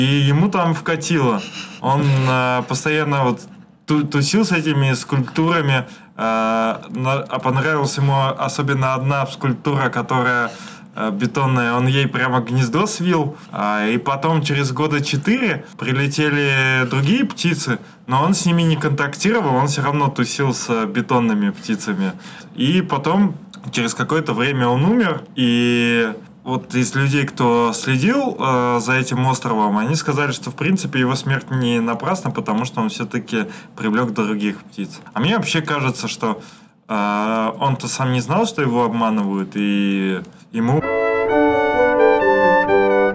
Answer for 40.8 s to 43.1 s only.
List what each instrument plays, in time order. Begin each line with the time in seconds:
40.80 tuba C#4, trombone E4, horn A4, trumpet E5
41.28 trombone D4, tuba D4, trumpet F#5
41.49 tuba C#4
41.74 tuba B3, horn B4
41.95 tuba A3, trumpet G5
42.19 tuba G3, horn C5, trumpet A5
42.42 tuba F#3
42.67 tuba G3, horn B4, trumpet G5
42.89 trumpet F#5